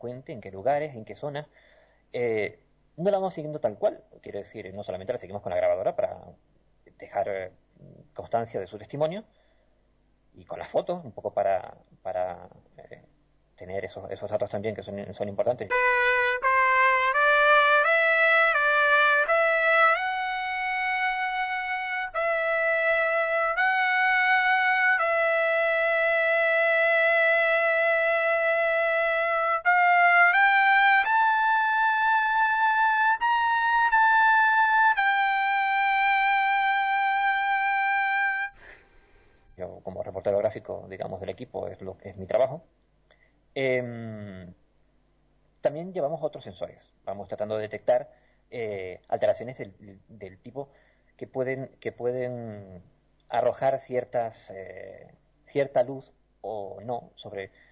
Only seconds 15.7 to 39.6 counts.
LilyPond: \new Staff \with { instrumentName = "trumpet" } { \time 4/4 \tempo 4 = 84 b'4 c''4 d''4 e''4 | d''4 e''4 fis''2~ | fis''4 e''2 fis''4~ | fis''4 e''2.~ |
e''2.~ e''8 f''8~ | f''8 g''4 a''2~ a''8~ | a''8 ais''4 a''4. g''4~ | g''1 | }